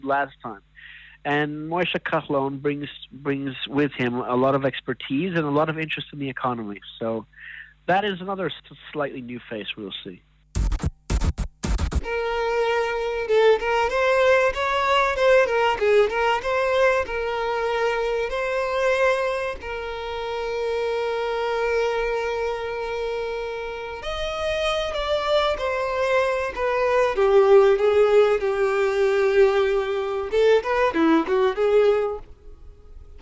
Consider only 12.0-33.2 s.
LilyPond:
\new Staff \with { instrumentName = "violin" } { \time 4/4 \tempo 4 = 95 ais'2 a'8 ais'8 c''4 | cis''4 c''8 ais'8 gis'8 ais'8 c''4 | ais'2 c''2 | ais'1~ |
ais'2. dis''4~ | dis''8 d''4 c''4. b'4 | g'4 gis'4 g'2~ | g'4 a'8 b'8 e'8 fis'8 gis'4 | }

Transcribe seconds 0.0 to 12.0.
last time. And Moshe Kahlon brings brings with him a lot of expertise and a lot of interest in the economy. So that is another slightly new face we'll see.